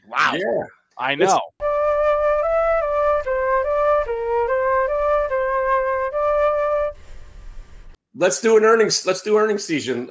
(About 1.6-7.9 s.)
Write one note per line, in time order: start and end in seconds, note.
1.60 2.42 D5
2.42 2.81 E5
2.81 3.22 D5
3.25 3.63 C5
3.63 4.05 D5
4.06 4.47 A#4
4.47 4.87 C5
4.87 5.28 D5
5.29 6.11 C5
6.11 6.94 D5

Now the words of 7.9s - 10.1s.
let's do an earnings. Let's do earnings season.